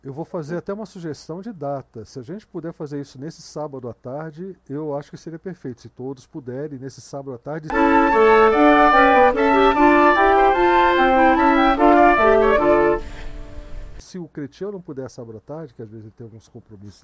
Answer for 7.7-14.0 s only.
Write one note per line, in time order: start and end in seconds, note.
7.70 8.12 C#4
7.70 8.11 E4
7.70 8.10 A4
7.70 8.51 A5
8.10 8.54 A3
8.10 8.92 A4
8.10 8.51 C#5
8.51 8.93 D4
8.51 9.32 D5
8.51 8.91 F#5
8.91 9.13 C#4
8.91 9.33 B4
8.91 9.32 G5
9.13 9.33 B3
9.33 9.73 C#4
9.33 9.53 A4
9.33 9.75 E5
9.33 10.16 A5
9.53 9.73 G4
9.74 10.14 D4
9.74 10.16 F4
9.74 10.35 D5
10.14 10.53 E4
10.14 10.55 G4
10.14 10.54 G5
10.36 11.37 C5
10.53 10.93 F4
10.53 11.13 F4
10.53 10.94 A5
10.97 11.36 C4
10.97 11.35 G5
11.13 11.74 E4
11.35 11.76 C#4
11.35 11.77 E5
11.35 11.55 A5
11.56 11.76 G5
11.77 12.17 D4
11.77 12.17 F4
11.77 11.95 A4
11.77 12.15 F5
11.95 12.36 D5
12.15 12.56 A3
12.15 12.46 E5
12.22 12.57 G4
12.40 12.59 C#5
12.49 13.00 D5
12.56 12.97 D3
12.56 12.98 F4
12.56 13.00 A4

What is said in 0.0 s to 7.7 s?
eu vou fazer até uma sugestão de data. Se a gente puder fazer isso nesse sábado à tarde, eu acho que seria perfeito. Se todos puderem, nesse sábado à tarde.